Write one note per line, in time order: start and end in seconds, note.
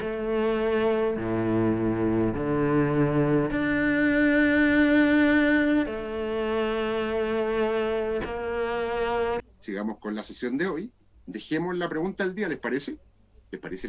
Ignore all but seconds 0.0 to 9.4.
0.00 1.17 A3
1.17 2.34 A2
2.34 3.50 D3
3.50 5.86 D4
5.86 8.21 A3
8.24 9.40 A#3